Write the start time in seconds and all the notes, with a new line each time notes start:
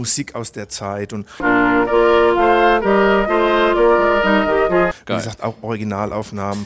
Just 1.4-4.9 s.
1.40 A#2 D4 F4 A#4
1.85 A#3 F4 A#4 D5
2.34 A3 C5 F5
2.80 G3 G4 A#4 D#5
3.26 A3 F4 C5
3.75 A#3 A#4 D5
3.98 G#3
4.21 G3 D#4 D#5
4.45 D#3 G4
4.69 F3 F4 G#4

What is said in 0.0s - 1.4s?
Musik aus der Zeit und